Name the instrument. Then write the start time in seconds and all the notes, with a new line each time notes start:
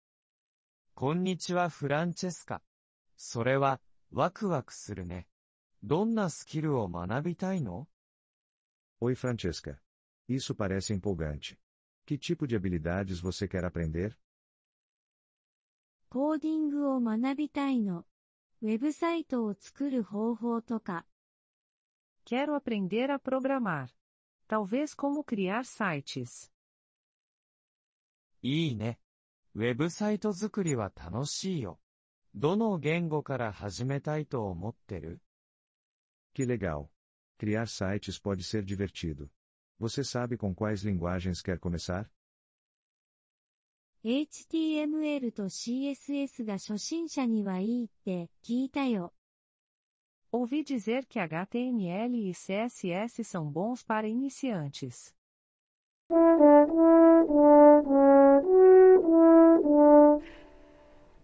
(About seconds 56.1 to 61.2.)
horn
56.10 E4
56.38 D4
56.67 E4
57.28 D4
57.83 C#4
58.43 F#4
59.03 E4
59.63 D4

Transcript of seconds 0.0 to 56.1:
こんにちはフランチェスカ。それは、ワクワクするね。どんなスキルを学びたいの Oi Francesca. Isso parece empolgante. Que tipo de habilidades você quer aprender? コーディングを学びたいの。ウェブサイトを作る方法とか。Quero aprender a programar. Talvez como criar sites. いいね。ウェブサイト作りは楽しいよ。どの言語から始めたいと思ってる Que legal. Criar sites pode ser divertido. Você sabe com quais linguagens quer começar? HTML と CSS が初心者にはいいって聞いたよ。Ouvi dizer que HTML e CSS são bons para iniciantes.